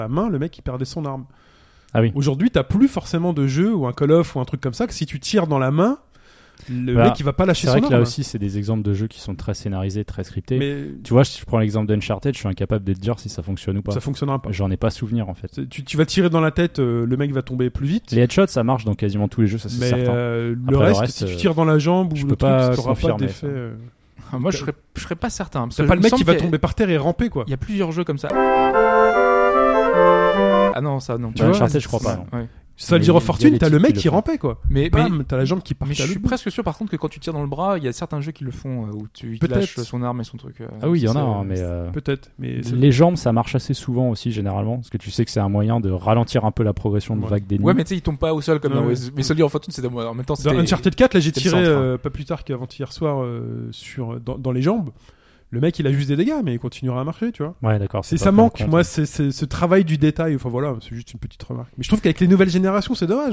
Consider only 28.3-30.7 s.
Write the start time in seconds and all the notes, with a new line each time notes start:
28.30 C4 E4 G4 C5
28.52 C3
28.72 A3 A4 C5 F5
29.12 B3 G4 D5
29.52 C4 E5
29.73 A4 C5
29.84 A#4
29.90 F3 A4 D5
30.32 G3 G4 B4
30.50 F4